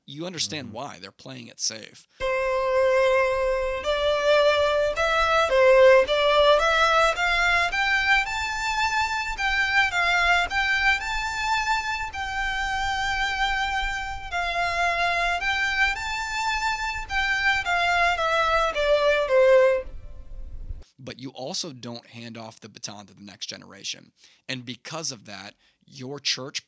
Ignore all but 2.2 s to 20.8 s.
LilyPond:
\new Staff \with { instrumentName = "violin" } { \time 4/4 \tempo 4 = 109 c''2. d''4~ | d''4 e''4 c''4 d''4 | e''4 f''4 g''4 a''4~ | a''4 g''4 f''4 g''4 |
a''2 g''2~ | g''2 f''2 | g''4 a''2 g''4 | f''4 e''4 d''4 c''4 | }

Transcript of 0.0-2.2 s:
you understand why they're playing it safe.